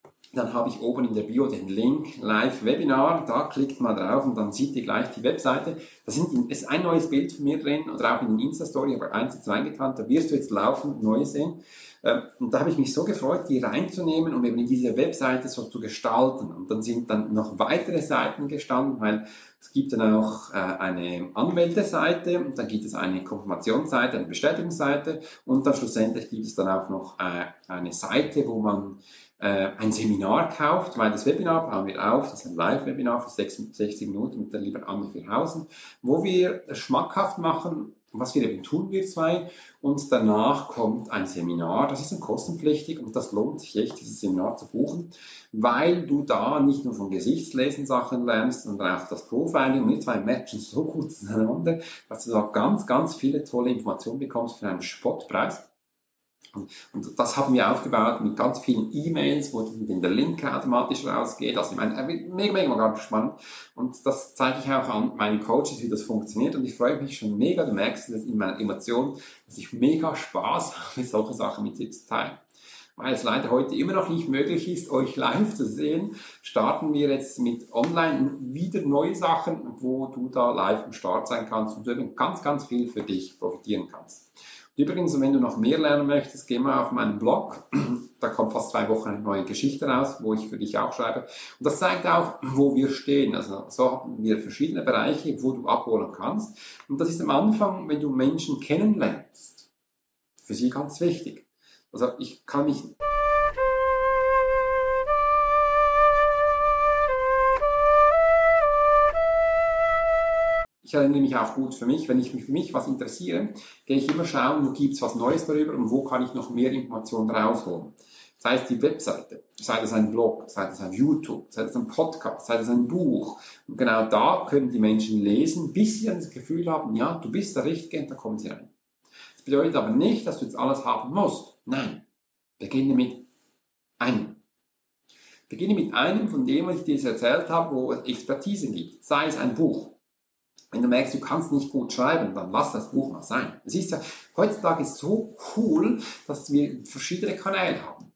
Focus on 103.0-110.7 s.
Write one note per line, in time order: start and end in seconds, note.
103.00 103.51 D5
103.56 105.05 C5
105.05 107.07 D5
107.07 107.58 C5
107.60 108.11 D5
108.11 108.60 E5
108.60 109.11 D5
109.12 110.65 E5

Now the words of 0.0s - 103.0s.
dann habe ich oben in der Bio den Link Live-Webinar. Da klickt man drauf und dann sieht ihr gleich die Webseite. Da sind, ist ein neues Bild von mir drin oder auch in den Insta-Story, aber eins jetzt reingetan. Da wirst du jetzt laufend neu sehen. Ähm, und da habe ich mich so gefreut, die reinzunehmen und eben diese Webseite so zu gestalten. Und dann sind dann noch weitere Seiten gestanden, weil es gibt dann auch äh, eine Anmeldeseite und dann gibt es eine Konfirmationsseite, eine Bestätigungsseite und dann schlussendlich gibt es dann auch noch äh, eine Seite, wo man äh, ein Seminar kauft, weil das Webinar bauen wir auf, das ist ein Live-Webinar für 60 Minuten mit der lieben Anne Vierhausen, wo wir schmackhaft machen, was wir eben tun, wir zwei. Und danach kommt ein Seminar, das ist dann kostenpflichtig und das lohnt sich echt, dieses Seminar zu buchen, weil du da nicht nur von Gesichtslesen Sachen lernst, sondern auch das Profiling und wir zwei matchen so gut zueinander, dass du da ganz, ganz viele tolle Informationen bekommst für einen Spottpreis. Und das haben wir aufgebaut mit ganz vielen E-Mails, wo dann der Link automatisch rausgeht. Also ich meine, mega, mega, mega spannend. Und das zeige ich auch an meinen Coaches, wie das funktioniert. Und ich freue mich schon mega, du merkst das in meiner Emotion, dass ich mega Spaß habe, solche Sachen mit dir zu teilen. Weil es leider heute immer noch nicht möglich ist, euch live zu sehen, starten wir jetzt mit online wieder neue Sachen, wo du da live am Start sein kannst und du ganz, ganz viel für dich profitieren kannst. Übrigens, wenn du noch mehr lernen möchtest, geh mal auf meinen Blog. Da kommt fast zwei Wochen eine neue Geschichte raus, wo ich für dich auch schreibe. Und das zeigt auch, wo wir stehen. Also so haben wir verschiedene Bereiche, wo du abholen kannst. Und das ist am Anfang, wenn du Menschen kennenlernst, für sie ganz wichtig. Also ich kann mich